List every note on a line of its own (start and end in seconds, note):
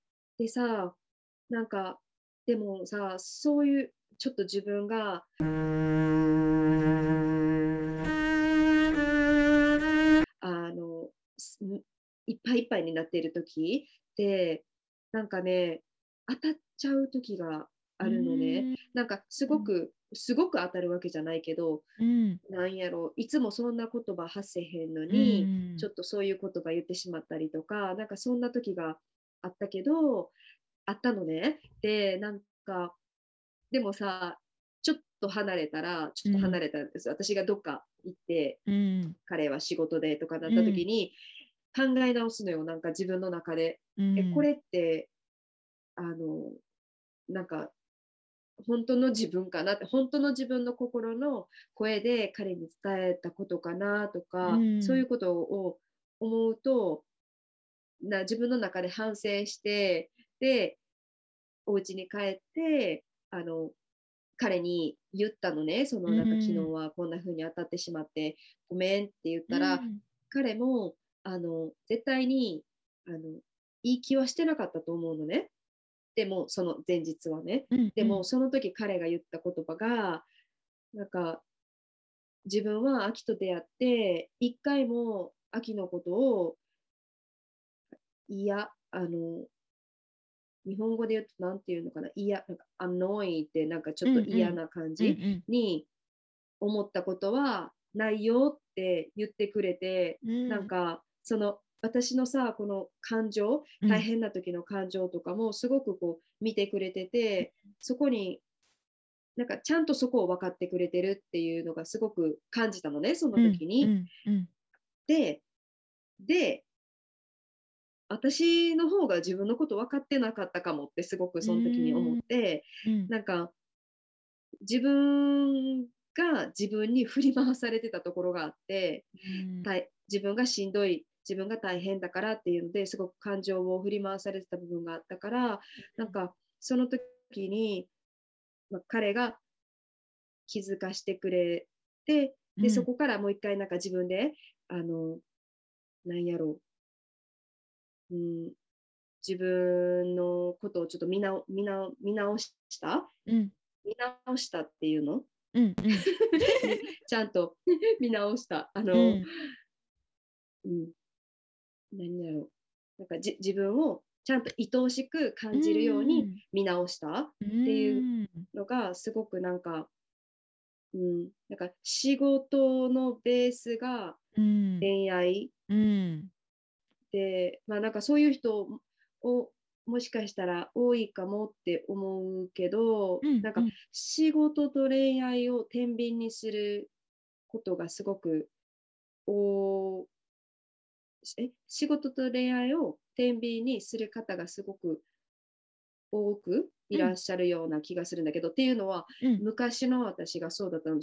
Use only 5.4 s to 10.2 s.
5.40 8.05 D#3
8.05 8.93 D#4
8.94 9.80 D4
9.80 10.24 D#4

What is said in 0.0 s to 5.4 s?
でさなんかでもさそういうちょっと自分が